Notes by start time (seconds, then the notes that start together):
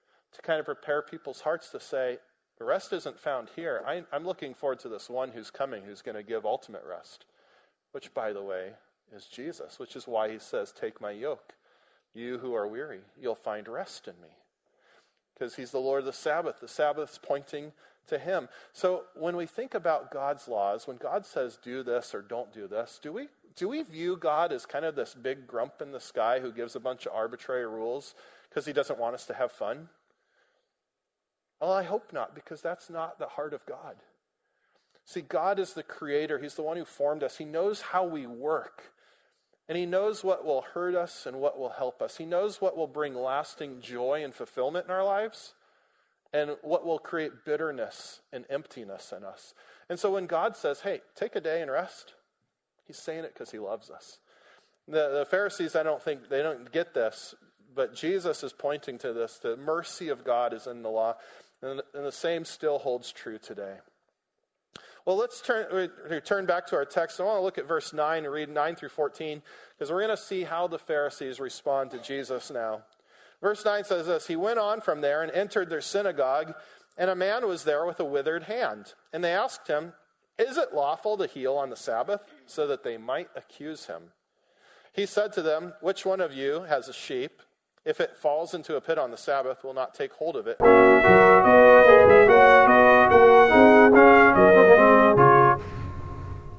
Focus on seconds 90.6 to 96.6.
90.60 A#3 C#4 F#4 E5
91.02 F#3 F#4 A#4
91.43 B3 B4 D#5
91.84 A#3 G#4
92.06 G#3 E5
92.27 A#3 F#4 C#5 F#5
92.66 B3 B4 D#5
93.10 A#3 A#4 F#5
93.49 C4 D#4 G#4
93.93 C#4 F5
94.34 F#3 A#4 D#5
94.54 C4
94.66 A#3
94.75 G#3 C4 G#4
95.15 C#3 F4 C#5